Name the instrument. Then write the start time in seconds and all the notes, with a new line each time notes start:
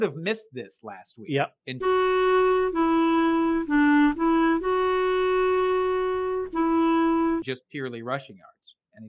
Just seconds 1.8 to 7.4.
clarinet
1.80 F#4
2.72 E4
3.67 D4
4.16 E4
4.60 F#4
6.52 E4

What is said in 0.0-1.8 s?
have missed this last week Yep. in